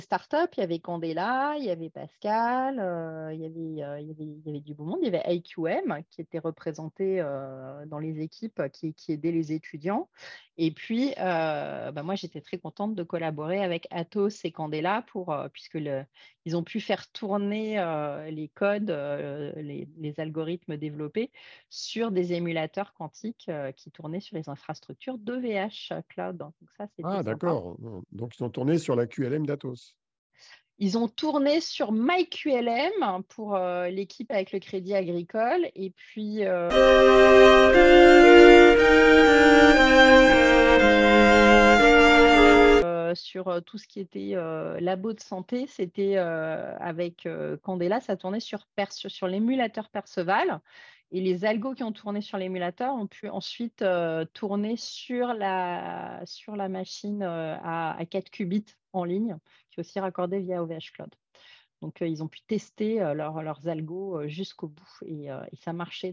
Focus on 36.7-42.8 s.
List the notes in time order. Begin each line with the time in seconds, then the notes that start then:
36.70 C4 G4 C5 D#5
37.72 D4 F4 F5
38.23 A#4
38.77 D#4 G5
39.26 D4
39.73 C4 C5
40.32 A#3
40.78 G#3 F5
41.77 A#3 D4 A#4
42.34 G#4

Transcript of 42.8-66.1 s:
sur tout ce qui était labo de santé, c'était avec Candela, ça tournait sur, sur l'émulateur Perceval et les algos qui ont tourné sur l'émulateur ont pu ensuite euh, tourner sur la, sur la machine euh, à, 4 qubits en ligne, qui est aussi raccordée via OVH Cloud. Donc, euh, ils ont pu tester leurs algos jusqu'au bout et, et, ça marchait.